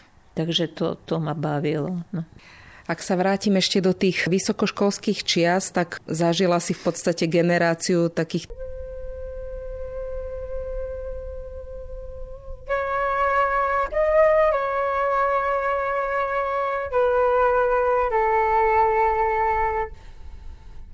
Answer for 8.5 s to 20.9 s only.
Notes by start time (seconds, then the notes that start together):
8.50 C5
12.68 C#5
13.91 D#5
14.52 C#5
16.91 B4
18.10 A4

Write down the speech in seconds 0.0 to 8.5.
Takže to, to ma bavilo. No. Ak sa vrátim ešte do tých vysokoškolských čias, tak zažila si v podstate generáciu takých